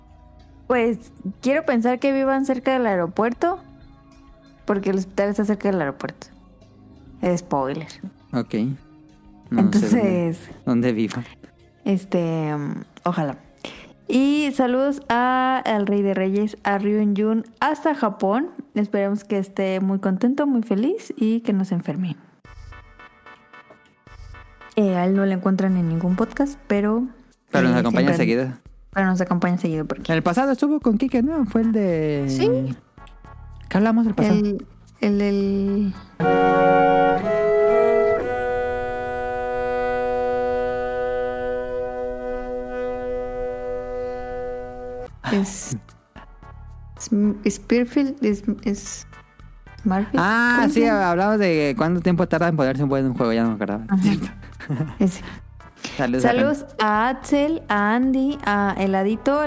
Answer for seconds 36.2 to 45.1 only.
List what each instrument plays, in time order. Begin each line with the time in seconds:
36.20 double bass F#3, horn C#4, clarinet A#4, flute F#5
37.17 double bass G#3, clarinet B4, flute E5
37.25 horn G#4
37.69 double bass A#3
38.17 double bass B3, horn F#4, flute D#5